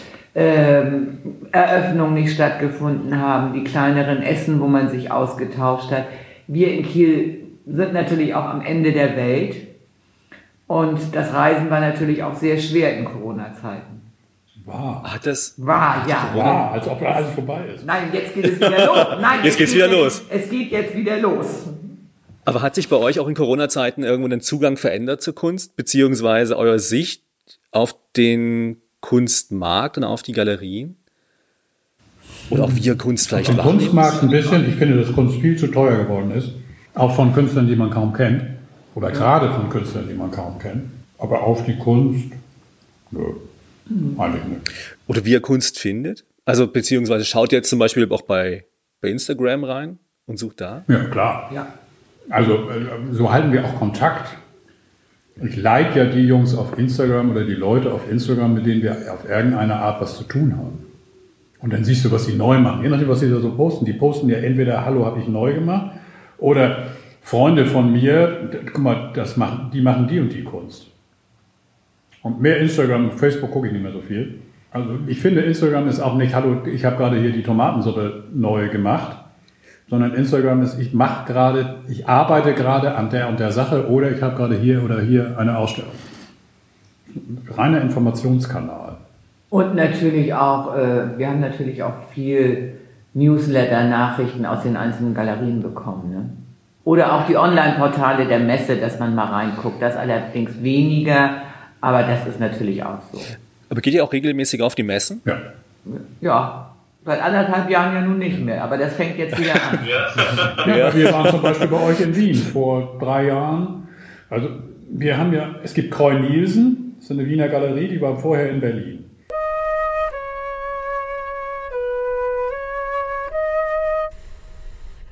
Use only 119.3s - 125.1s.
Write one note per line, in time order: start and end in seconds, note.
119.30 120.10 D#5
120.11 121.71 C#5
121.71 122.50 B4
122.50 123.30 C#5
123.30 124.10 D#5